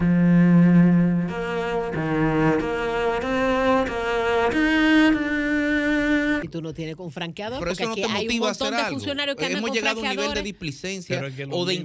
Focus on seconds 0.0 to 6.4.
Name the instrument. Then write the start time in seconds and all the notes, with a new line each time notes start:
cello
0.00 F3
1.28 A#3
1.95 D#3
2.60 A#3
3.22 C4
3.87 A#3
4.52 D#4
5.13 D4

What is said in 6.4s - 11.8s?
Si tú no tienes con franqueador, Pero porque eso no aquí te hay un motiva a montón hacer de algo. funcionarios que Hemos llegado a un nivel de displicencia es que o de mismo.